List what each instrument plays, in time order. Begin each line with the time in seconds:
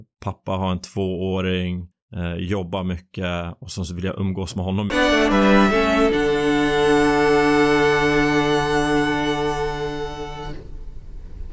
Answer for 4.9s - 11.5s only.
4.90 cello B3, viola D4, violin D5 F#5
5.11 cello A3
5.29 cello G3, violin B4 E5
5.70 cello A3, viola C#4, violin A4
6.10 cello D3, viola D4, violin F#5